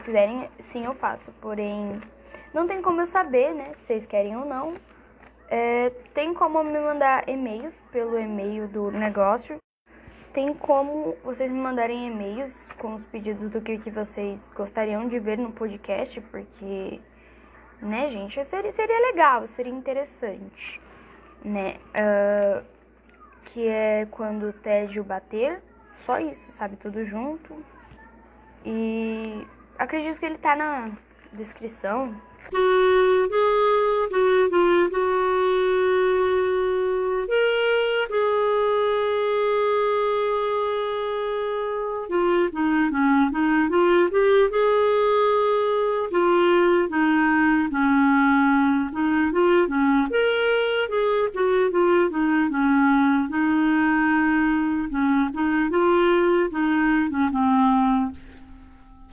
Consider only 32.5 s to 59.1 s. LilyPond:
\new Staff \with { instrumentName = "clarinet" } { \time 4/4 \tempo 4 = 75 fis'4 gis'4 fis'8 f'8 fis'4~ | fis'2 ais'4 gis'4~ | gis'1 | f'8 dis'8 cis'8 dis'8 f'8 g'8 gis'4~ |
gis'4 f'4 dis'4 cis'4~ | cis'8 dis'8 f'8 cis'8 ais'4 gis'8 fis'8 | f'8 dis'8 cis'4 dis'2 | cis'8 dis'8 f'4 dis'8. cis'16 c'4 | }